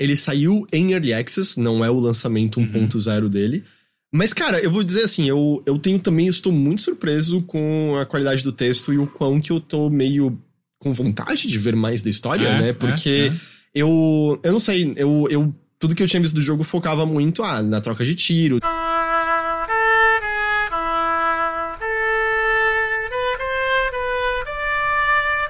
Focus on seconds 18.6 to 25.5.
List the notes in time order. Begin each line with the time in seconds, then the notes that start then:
18.62 E4
19.68 A4
20.20 G#4
20.70 E4
21.80 A4
23.10 B4
23.38 C5
23.91 B4
24.45 D5